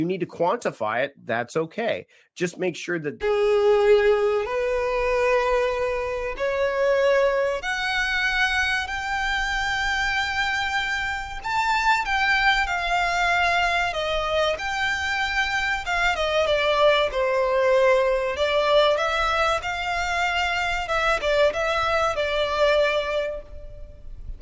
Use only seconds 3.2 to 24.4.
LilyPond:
\new Staff \with { instrumentName = "violin" } { \time 4/4 \tempo 4 = 95 gis'2 b'2~ | b'4 cis''2 fis''4~ | fis''4 g''2.~ | g''4 a''4 g''4 f''4~ |
f''4 dis''4 g''2 | f''8 dis''8 d''4 c''2 | d''4 e''4 f''2 | e''8 d''8 e''4 d''2 | }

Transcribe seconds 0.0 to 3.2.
you need to quantify it that's okay just make sure that